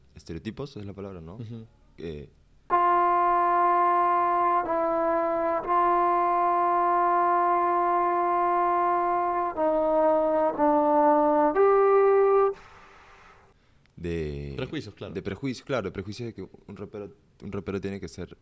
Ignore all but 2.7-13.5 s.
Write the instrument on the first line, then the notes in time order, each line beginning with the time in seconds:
trombone
2.70 F4
4.64 E4
5.63 F4
9.55 D#4
10.56 D4
11.54 G4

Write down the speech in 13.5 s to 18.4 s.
de Prejuicios, claro. De prejuicios, claro, de prejuicios de que un rapero, un rapero tiene que ser